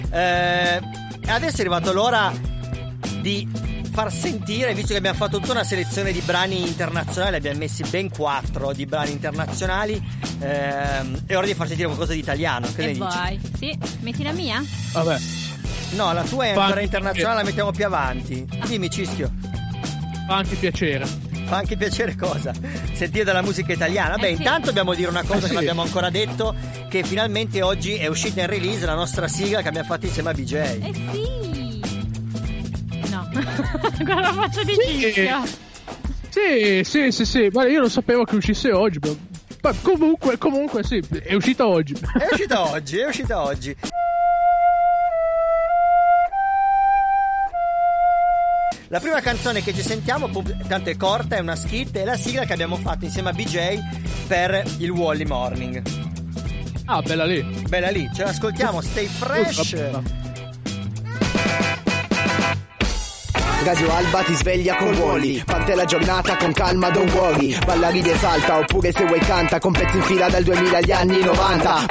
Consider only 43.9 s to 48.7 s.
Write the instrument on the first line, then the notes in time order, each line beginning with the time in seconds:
flute
43.90 F5
45.09 E5
45.67 F5
46.30 G5
47.52 F5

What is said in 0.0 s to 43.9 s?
Eh, adesso è arrivato l'ora di far sentire, visto che abbiamo fatto tutta una selezione di brani internazionali, abbiamo messi ben quattro di brani internazionali, ehm, è ora di far sentire qualcosa di italiano. Che ne E dici? vai. Sì, metti la mia? Vabbè. No, la tua è ancora internazionale, la mettiamo più avanti. Dimmi, Cischio. Fa anche piacere. Fa anche piacere cosa? Sentire della musica italiana. Beh, Eh sì. intanto dobbiamo dire una cosa Eh che sì. non abbiamo ancora detto: che finalmente oggi è uscita in release la nostra sigla che abbiamo fatto insieme a BJ. Eh sì. Guarda la faccia di Sì. Cischio. Sì, sì, sì, sì. Guarda, io non sapevo che uscisse oggi. però- Ma comunque, comunque, sì, è uscita oggi. È uscita oggi, è uscita oggi.